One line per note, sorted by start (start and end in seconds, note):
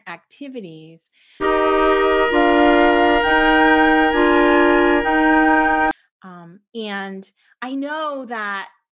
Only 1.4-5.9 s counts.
1.40 2.29 D#4
1.40 2.29 G4
1.40 5.91 A#4
1.40 2.31 D#5
2.29 3.21 D4
2.29 3.20 F4
2.29 3.22 F5
3.22 4.12 D#4
3.22 4.13 D#4
3.22 4.11 G5
4.11 5.03 D4
4.11 5.02 F4
4.11 5.02 G#5
5.02 5.91 D#4
5.02 5.91 G5